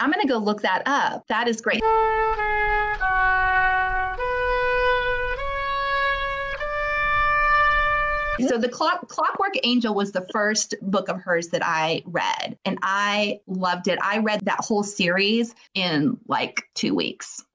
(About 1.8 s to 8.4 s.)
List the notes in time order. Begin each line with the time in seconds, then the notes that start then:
1.80 A4
2.36 G#4
2.99 F#4
4.18 B4
5.37 C#5
6.58 D5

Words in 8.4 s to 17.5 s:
Mm-hmm. So the clock, clock Clockwork Angel was the first book of hers that I read, and I loved it. I read that whole series in like two weeks.